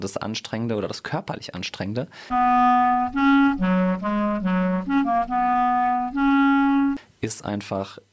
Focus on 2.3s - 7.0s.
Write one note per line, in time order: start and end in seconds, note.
2.30 3.11 B3
3.13 3.55 C#4
3.57 3.99 F#3
4.00 4.41 G#3
4.41 4.83 F#3
4.86 5.03 C#4
5.03 5.25 A#3
5.28 6.12 B3
6.12 6.97 C#4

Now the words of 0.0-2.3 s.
Das Anstrengende oder das körperlich Anstrengende